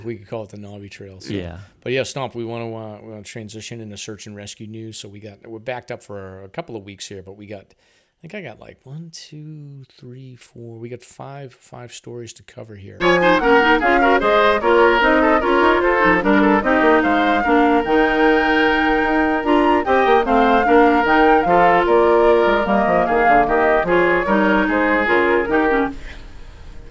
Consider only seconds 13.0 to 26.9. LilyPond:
<<
  \new Staff \with { instrumentName = "flute" } { \time 4/4 \tempo 4 = 149 gis''4 fis''4 f''4 dis''4 | cis''4 dis''4 cis''4 c''4 | ais'4 dis''4 f''2 | g''1 |
ais''4 g''4 f''2 | g''4 f''4 d''2 | dis''4 f''4 dis''4 cis''4~ | cis''4 c''4 ais'2 | }
  \new Staff \with { instrumentName = "oboe" } { \time 4/4 cis''8 c''8 ais'4 gis'8 ais'8 c''4 | ais'4. a'8 ais'4 a'4 | ais'8 a'8 g'4 c''4 ais'4~ | ais'1~ |
ais'4 dis''4 c''4 ais'4~ | ais'4 a'4 ais'2~ | ais'4 gis'4 g'4 gis'4 | ais'4 gis'2 g'4 | }
  \new Staff \with { instrumentName = "clarinet" } { \time 4/4 f'8 dis'8 cis'8 dis'8 f'8 fis'8 gis'4 | f'4 dis'4 f'4. dis'8 | d'4 dis'2 d'4 | dis'1 |
f'4 g'4 c'4 d'4 | dis'4 f'2. | ais2. f'4 | dis'2 f'4 dis'8 cis'8 | }
  \new Staff \with { instrumentName = "bassoon" } { \time 4/4 f4 ais4 cis'4 gis4 | ais4 c'4 cis'8 dis'8 f'8 f8 | g4 c'8 ais8 gis4 ais4 | dis2. dis'4 |
d'4 c'8 ais8 a4 ais4 | dis4 f4 ais4. gis8 | g8 f8 dis8 d8 dis4 f4 | g4 gis4 cis4 dis4 | }
>>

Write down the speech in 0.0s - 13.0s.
We could call it the Knobby Trail. So. Yeah. But yeah, Stomp. We want to uh, we want to transition into search and rescue news. So we got we're backed up for a couple of weeks here, but we got. I think I got like one, two, three, four. We got five five stories to cover here.